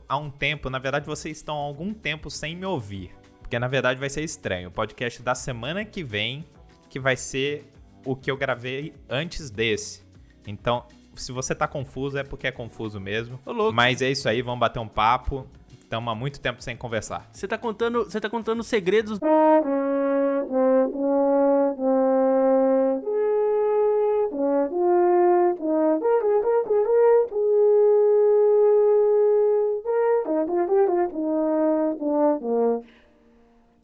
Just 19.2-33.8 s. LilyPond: \new Staff \with { instrumentName = "horn" } { \time 4/4 \tempo 4 = 141 dis'4 cis'2 c'4 | cis'2 c'2~ | c'4 gis'2. | cis'4 f'2 dis'4 |
ais'8 gis'8 ais'8 gis'8 ais'4 gis'4~ | gis'1~ | gis'4 ais'4 dis'8 f'8 g'8 f'8 | dis'2 d'4 ais4 | }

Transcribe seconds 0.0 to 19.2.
há um tempo, na verdade vocês estão há algum tempo sem me ouvir. Porque na verdade vai ser estranho. O podcast da semana que vem, que vai ser o que eu gravei antes desse. Então, se você tá confuso, é porque é confuso mesmo. Mas é isso aí, vamos bater um papo. Estamos há muito tempo sem conversar. Você tá contando, você tá contando segredos